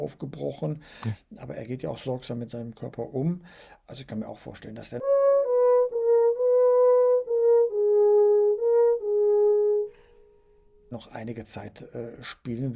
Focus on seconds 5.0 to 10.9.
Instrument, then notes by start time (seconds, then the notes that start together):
horn
5.00 C#5
5.44 B4
5.91 A#4
6.35 B4
7.26 A#4
7.69 G#4
8.57 A#4
9.00 G#4